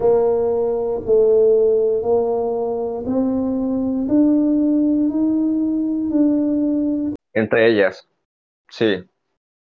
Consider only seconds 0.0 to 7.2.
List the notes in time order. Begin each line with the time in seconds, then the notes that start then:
0.00 A#3
1.05 A3
2.02 A#3
3.06 C4
4.08 D4
5.09 D#4
6.10 D4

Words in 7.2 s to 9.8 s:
entre ellas. Sí,